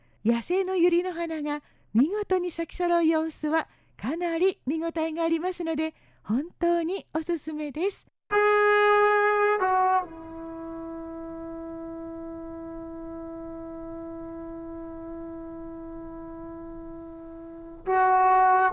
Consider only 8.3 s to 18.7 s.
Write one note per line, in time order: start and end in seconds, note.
8.31 9.60 G#4
9.60 10.03 F#4
10.03 17.85 E4
17.86 18.72 F#4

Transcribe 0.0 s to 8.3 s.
野生の百合の花が見事に咲き揃う様子はかなり見応えがありますので本当におすすめです。